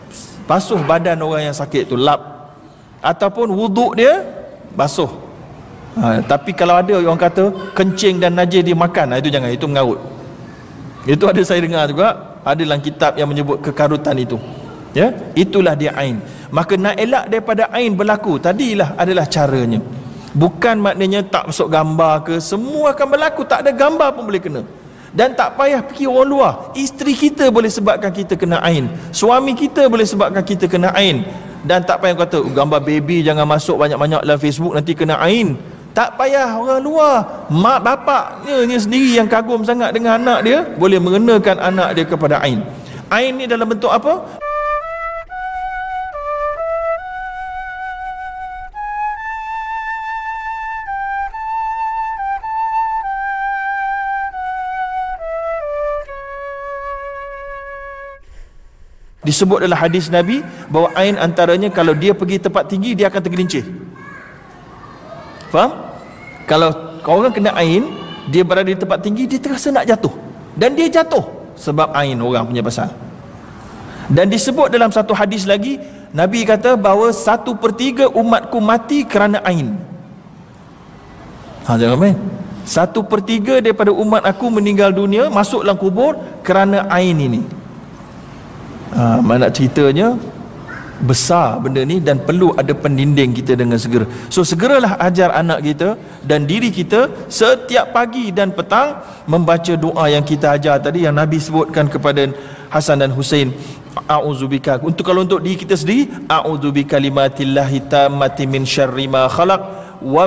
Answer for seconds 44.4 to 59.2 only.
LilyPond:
\new Staff \with { instrumentName = "flute" } { \time 4/4 \tempo 4 = 139 d''4 e''4 fis''2 | d''4 e''4 fis''2~ | fis''2 gis''4 a''4~ | a''2. g''4 |
a''2 g''8 a''4. | g''2. fis''4~ | fis''4 e''4 d''4 cis''4~ | cis''1 | }